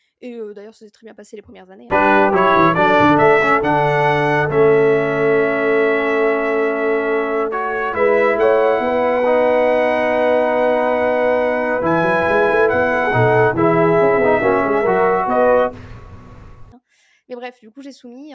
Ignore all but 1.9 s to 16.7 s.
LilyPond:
<<
  \new Staff \with { instrumentName = "trumpet" } { \time 4/4 \tempo 4 = 139 b'4 cis''4 d''4 e''4 | fis''2 e''2~ | e''1~ | e''4 cis''4 e''4 fis''4~ |
fis''1~ | fis''2. gis''4~ | gis''4 fis''2 e''4~ | e''2. dis''4 | }
  \new Staff \with { instrumentName = "horn" } { \time 4/4 g'2 a'2~ | a'1~ | a'1~ | a'2 b'4 cis''4 |
b'1~ | b'1~ | b'4. a'16 gis'16 a'4 gis'4~ | gis'4 fis'8 gis'8 ais'4 b'4 | }
  \new Staff \with { instrumentName = "trombone" } { \time 4/4 d'4 e'4 d'4. cis'8 | d'2 cis'2~ | cis'1~ | cis'4 fis'4 e'2~ |
e'4 dis'2.~ | dis'2. e'4~ | e'2 dis'4 e'4~ | e'8 dis'8 cis'4 fis'2 | }
  \new Staff \with { instrumentName = "tuba" } { \time 4/4 g4 fis8 e8 fis8 d8 a4 | d2 a2~ | a1~ | a2 gis4 a4 |
b1~ | b2. e8 fis8 | gis8 a8 b4 b,4 e4 | cis'8 b8 ais8 gis8 fis4 b4 | }
>>